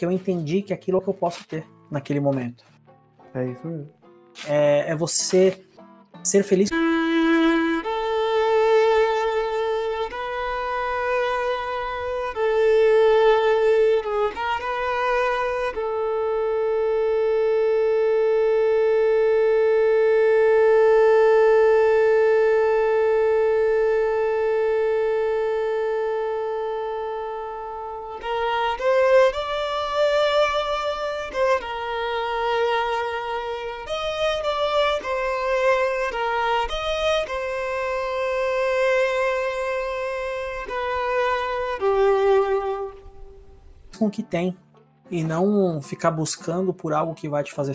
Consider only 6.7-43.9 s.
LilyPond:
\new Staff \with { instrumentName = "violin" } { \time 4/4 \tempo 4 = 53 e'4 a'2 b'4~ | b'4 a'4. gis'16 ais'16 b'4 | a'1~ | a'1~ |
a'2. ais'8 c''8 | d''4.~ d''16 c''16 ais'2 | dis''8 d''8 c''4 ais'8 dis''8 c''4~ | c''2 b'4 g'4 | }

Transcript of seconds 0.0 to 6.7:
eu entendi que aquilo é o que eu posso ter naquele momento. É isso mesmo. É, é você ser feliz